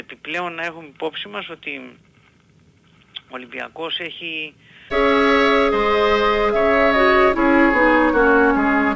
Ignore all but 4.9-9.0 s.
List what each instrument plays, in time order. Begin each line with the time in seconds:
4.90 bassoon C#4, clarinet G#4, oboe C#5, flute E5
5.70 bassoon G#3, oboe C5, flute D#5
6.51 bassoon C#3, oboe C#5, flute E5
6.92 clarinet F#4, flute D#5
7.32 bassoon C#4, clarinet E4, oboe G#4, flute C#5
7.72 bassoon B3, clarinet D#4
8.12 bassoon A#3, clarinet C#4, oboe F#4
8.55 bassoon G#3, oboe G#4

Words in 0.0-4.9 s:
Επιπλέον να έχουμε υπόψη μας ότι ο Ολυμπιακός έχει